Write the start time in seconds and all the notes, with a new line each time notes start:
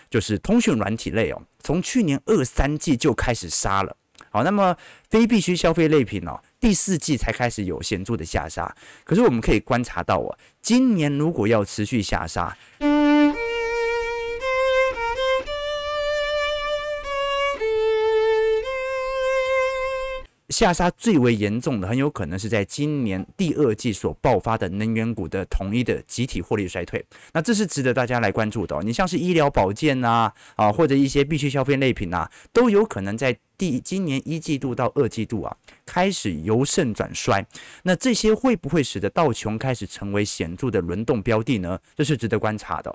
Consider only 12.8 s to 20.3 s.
12.80 D4
13.33 A#4
14.40 C5
14.94 A#4
15.15 C5
15.46 D5
17.03 C#5
17.59 A4
18.62 C5